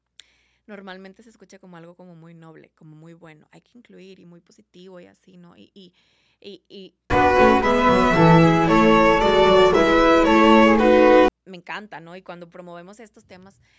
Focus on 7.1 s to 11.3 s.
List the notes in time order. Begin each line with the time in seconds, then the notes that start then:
7.10 B3 D4 F#4 B4
7.36 A3 C#4
7.61 G#3 B3 B4 E5
7.88 F#3
8.14 E3 E4 A4
8.41 G#4
8.67 A3 A4 C#5
9.20 G#3 F#4 D5
9.46 F#3
9.74 G#3 E4 B4 E5
10.23 A3 A4 C#5
10.65 G#4
10.78 D#4 F#4 B4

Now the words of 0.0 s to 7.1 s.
normalmente se escucha como algo como muy noble, como muy bueno, hay que incluir y muy positivo y así, ¿no? Y, y, y, y